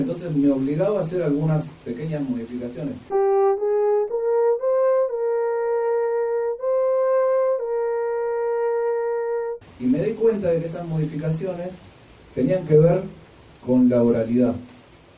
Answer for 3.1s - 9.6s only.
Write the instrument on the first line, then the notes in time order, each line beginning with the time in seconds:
horn
3.10 G4
3.57 G#4
4.10 A#4
4.59 C5
5.09 A#4
6.59 C5
7.59 A#4